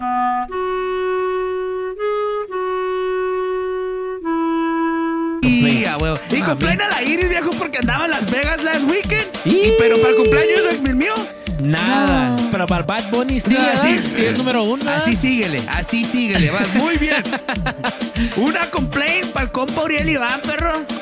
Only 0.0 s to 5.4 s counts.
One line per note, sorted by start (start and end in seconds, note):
0.00 0.47 B3
0.48 1.95 F#4
1.95 2.45 G#4
2.48 4.21 F#4
4.21 5.43 E4